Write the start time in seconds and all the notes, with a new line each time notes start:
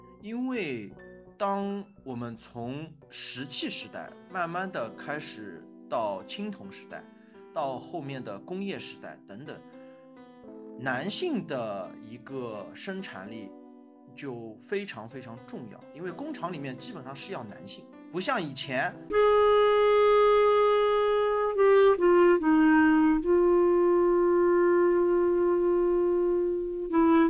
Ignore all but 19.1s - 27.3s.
19.10 G#4
21.55 G4
21.98 F4
22.39 D#4
23.20 F4
26.90 E4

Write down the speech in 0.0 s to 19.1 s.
因为当我们从石器时代慢慢的开始到青铜时代，到后面的工业时代等等，男性的一个生产力就非常非常重要，因为工厂里面基本上是要男性，不像以前，